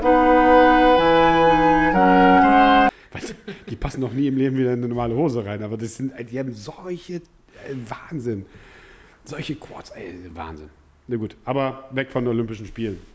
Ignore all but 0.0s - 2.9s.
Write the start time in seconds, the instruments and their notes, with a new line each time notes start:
0.00 bassoon B3, clarinet D#4, oboe B4, flute F#5
0.96 bassoon E3, clarinet E4, flute G#5
1.45 clarinet D#4
1.92 bassoon F#3, clarinet C#4, oboe A#4, flute F#5
2.42 bassoon G#3, oboe C5